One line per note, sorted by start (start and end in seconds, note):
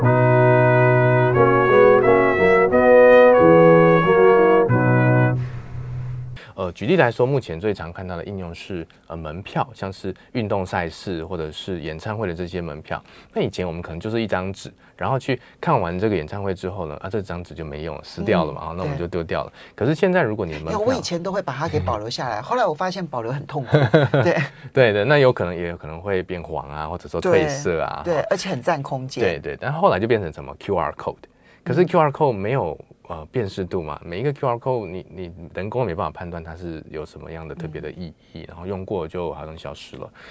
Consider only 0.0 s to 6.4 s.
0.00 1.33 B2
0.00 1.34 D#4
0.00 3.36 F#4
0.00 1.33 B4
1.33 1.68 A#3
1.33 1.67 C#4
1.33 2.00 C#5
1.68 2.01 G#3
1.68 2.02 B3
2.02 2.37 A#3
2.02 2.36 C#4
2.02 2.68 E5
2.36 2.70 F#3
2.36 2.68 A#3
2.68 4.02 B3
2.68 3.37 B3
2.68 3.33 D#5
3.33 4.02 G#4
3.33 4.66 C#5
3.39 4.04 E3
4.04 4.68 F#3
4.04 4.69 A#3
4.04 4.34 F#4
4.34 4.67 E4
4.68 5.34 B2
4.68 5.36 F#3
4.68 5.37 D#4
4.68 5.35 B4